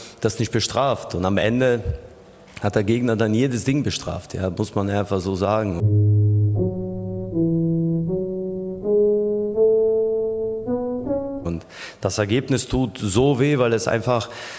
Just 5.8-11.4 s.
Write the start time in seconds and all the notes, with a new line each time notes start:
5.80 G#2
6.57 F#3
7.31 E3
8.06 F#3
8.83 G#3
9.54 A3
10.66 B3
11.06 C#4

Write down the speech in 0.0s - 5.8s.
das nicht bestraft. Und am Ende hat der Gegner dann jedes Ding bestraft. Ja, muss man einfach so sagen.